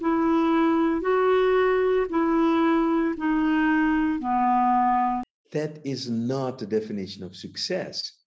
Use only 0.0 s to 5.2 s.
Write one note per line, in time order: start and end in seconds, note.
0.00 1.01 E4
1.01 2.06 F#4
2.09 3.14 E4
3.17 4.19 D#4
4.19 5.23 B3